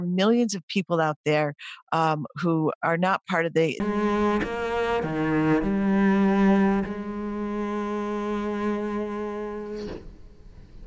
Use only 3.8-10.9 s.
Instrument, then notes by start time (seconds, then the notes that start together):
cello
3.80 G#3
4.43 A#3
5.03 D#3
5.62 G3
6.84 G#3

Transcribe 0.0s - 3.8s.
millions of people out there um, who are not part of the